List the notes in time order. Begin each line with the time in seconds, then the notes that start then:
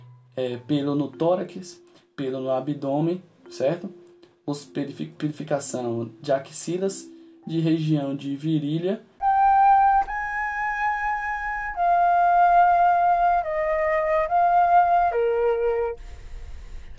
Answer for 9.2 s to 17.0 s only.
9.20 G5
10.07 G#5
11.75 F5
13.43 D#5
14.28 F5
15.12 A#4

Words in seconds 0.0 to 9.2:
é, pelo no tórax, pelo no abdômen, certo? Os purificação de axilas, de região de virilha